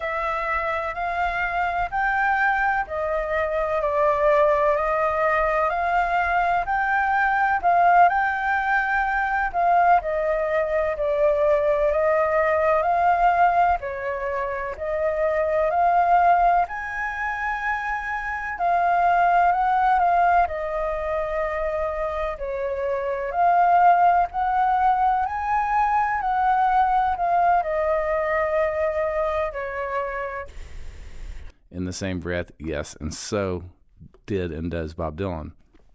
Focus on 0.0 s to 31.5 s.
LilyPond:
\new Staff \with { instrumentName = "flute" } { \time 4/4 \tempo 4 = 63 e''4 f''4 g''4 dis''4 | d''4 dis''4 f''4 g''4 | f''8 g''4. f''8 dis''4 d''8~ | d''8 dis''4 f''4 cis''4 dis''8~ |
dis''8 f''4 gis''2 f''8~ | f''8 fis''8 f''8 dis''2 cis''8~ | cis''8 f''4 fis''4 gis''4 fis''8~ | fis''8 f''8 dis''2 cis''4 | }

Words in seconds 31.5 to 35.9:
in the same breath yes and so did and does bob dylan